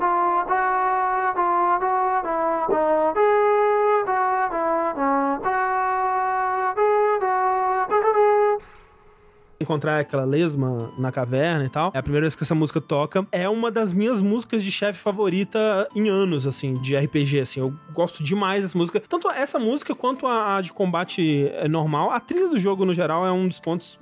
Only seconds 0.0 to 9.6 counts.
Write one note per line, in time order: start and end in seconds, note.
0.00 0.45 F4
0.48 1.36 F#4
1.36 1.80 F4
1.80 2.24 F#4
2.24 2.69 E4
2.71 3.15 D#4
3.15 4.05 G#4
4.06 4.51 F#4
4.51 4.95 E4
4.95 5.40 C#4
5.44 6.76 F#4
6.76 7.21 G#4
7.21 7.88 F#4
7.90 8.02 G#4
8.02 8.14 A4
8.14 8.59 G#4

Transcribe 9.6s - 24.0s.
encontrar é aquela lesma na caverna e tal, é a primeira vez que essa música toca, é uma das minhas músicas de chefe favorita em anos, assim, de RPG, assim. Eu gosto demais dessa música. Tanto essa música quanto a, a de combate é, normal. A trilha do jogo, no geral, é um dos pontos